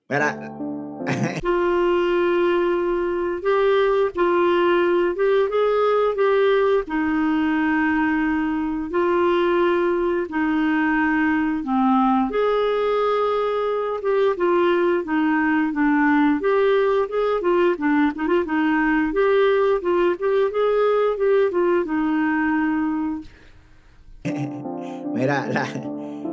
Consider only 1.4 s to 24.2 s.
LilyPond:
\new Staff \with { instrumentName = "clarinet" } { \time 4/4 \tempo 4 = 88 f'2. g'4 | f'4. g'8 gis'4 g'4 | dis'2. f'4~ | f'4 dis'2 c'4 |
gis'2~ gis'8 g'8 f'4 | dis'4 d'4 g'4 gis'8 f'8 | d'8 dis'16 f'16 dis'4 g'4 f'8 g'8 | gis'4 g'8 f'8 dis'2 | }